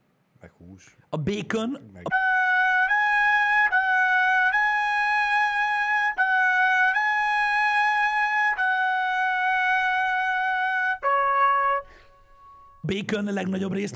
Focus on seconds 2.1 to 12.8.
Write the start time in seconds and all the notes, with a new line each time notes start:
2.10 F#5
2.88 G#5
3.71 F#5
4.52 G#5
6.17 F#5
6.94 G#5
8.56 F#5
11.02 C#5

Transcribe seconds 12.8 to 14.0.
bacon a legnagyobb részt